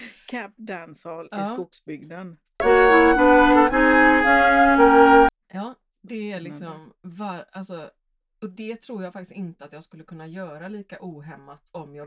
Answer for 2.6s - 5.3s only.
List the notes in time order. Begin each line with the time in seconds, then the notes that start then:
2.60 A#3 F#4 C#5 F#5
2.89 E4
3.15 B3 D4 B4
3.55 A4
3.69 C4 D#4 G#4 G#5
4.22 C#4 F5
4.77 A#3 A#4 G5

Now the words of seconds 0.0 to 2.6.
Cap Dancehall i skogsbygden.